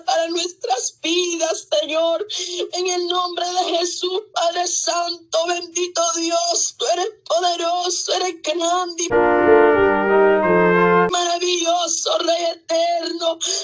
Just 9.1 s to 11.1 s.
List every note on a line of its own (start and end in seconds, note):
9.10 9.41 A#3
9.10 10.08 D4
9.10 9.73 F4
9.10 10.42 A#4
9.44 9.77 A3
9.73 10.43 G3
9.73 10.40 G4
10.08 10.75 D#4
10.42 11.09 F3
10.42 11.09 A4
10.42 11.08 C5
10.76 11.09 F4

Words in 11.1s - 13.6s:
maravilloso, Rey eterno.